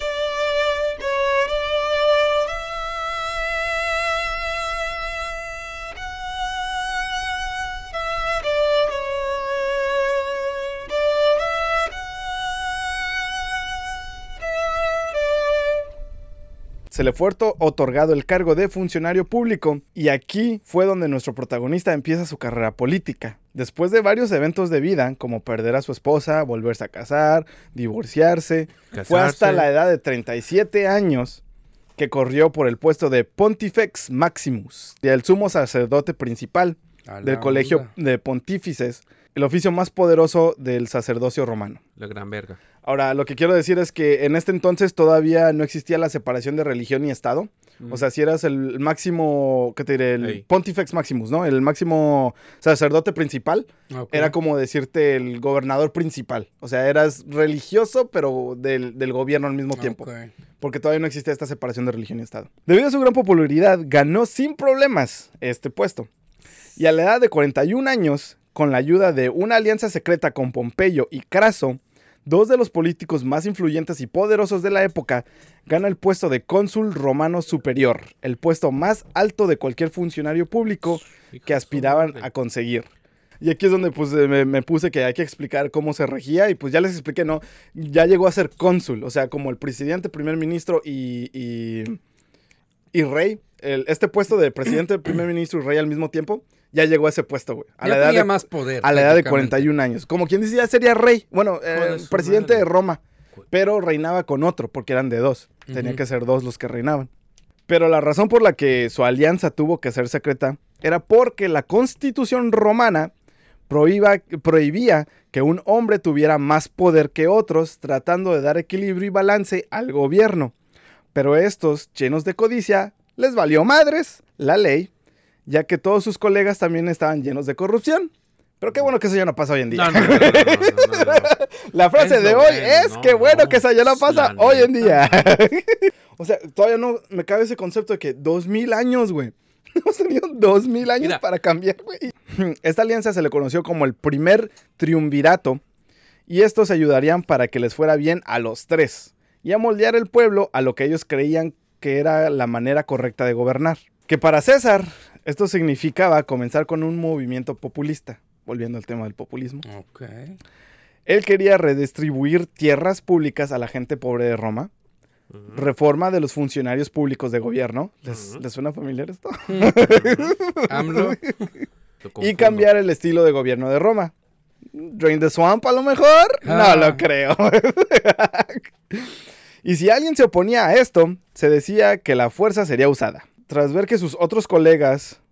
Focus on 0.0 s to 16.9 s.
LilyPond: \new Staff \with { instrumentName = "violin" } { \time 4/4 \tempo 4 = 121 d''2 cis''4 d''4~ | d''4 e''2.~ | e''1 | fis''1 |
e''4 d''4 cis''2~ | cis''2 d''4 e''4 | fis''1~ | fis''4 e''4. d''4. | }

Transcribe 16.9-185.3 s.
se le fue to- otorgado el cargo de funcionario público. Y aquí fue donde nuestro protagonista empieza su carrera política. Después de varios eventos de vida, como perder a su esposa, volverse a casar, divorciarse, fue hasta la edad de 37 años que corrió por el puesto de Pontifex Maximus, el sumo sacerdote principal del colegio de pontífices, el oficio más poderoso del sacerdocio romano. La gran verga. Ahora, lo que quiero decir es que en este entonces todavía no existía la separación de religión y Estado. O sea, si eras el máximo, ¿qué te diré? El Ey. Pontifex Maximus, ¿no? El máximo sacerdote principal. Era como decirte el gobernador principal. O sea, eras religioso, pero del, del gobierno al mismo tiempo. Porque todavía no existía esta separación de religión y Estado. Debido a su gran popularidad, ganó sin problemas este puesto. Y a la edad de 41 años, con la ayuda de una alianza secreta con Pompeyo y Craso, dos de los políticos más influyentes y poderosos de la época, gana el puesto de cónsul romano superior, el puesto más alto de cualquier funcionario público que aspiraban a conseguir. Y aquí es donde pues, eh, me, me puse que hay que explicar cómo se regía y pues ya les expliqué, ¿no? Ya llegó a ser cónsul, o sea, como el presidente, primer ministro y, y, y rey. El- este puesto de presidente, primer ministro y rey al mismo tiempo, ya llegó a ese puesto, güey. A Ya la edad tenía de, más poder. a la edad de prácticamente. 41 años. Como quien dice, ya sería rey. Bueno, eh, presidente madre. de Roma. Pero reinaba con otro, porque eran de dos. Tenía Ujú. que ser dos los que reinaban. Pero la razón por la que su alianza tuvo que ser secreta era porque la constitución romana prohíba- prohibía que un hombre tuviera más poder que otros, tratando de dar equilibrio y balance al gobierno. Pero estos, llenos de codicia, les valió madres la ley, ya que todos sus colegas también estaban llenos de corrupción. Pero qué bueno que eso ya no pasa hoy en día. No, no, no. La frase Es de hoy es que bueno no, que esa ya no pasa hoy en día. o sea, todavía no me cabe ese concepto de que dos mil años, güey. Hemos tenido dos mil años Mira. para cambiar, güey. Esta alianza se le conoció como el primer triunvirato y estos ayudarían para que les fuera bien a los tres y a moldear el pueblo a lo que ellos creían que era la manera correcta de gobernar. Que para César esto significaba comenzar con un movimiento populista, volviendo al tema del populismo. Ok. Él quería redistribuir tierras públicas a la gente pobre de Roma, reforma de los funcionarios públicos de gobierno. ¿Les, Ujú. ¿les suena familiar esto? AMLO. Lo Y cambiar el estilo de gobierno de Roma. Drain the Swamp a lo mejor. Ah. No lo creo. y si alguien se oponía a esto, se decía que la fuerza sería usada. Tras ver que sus otros colegas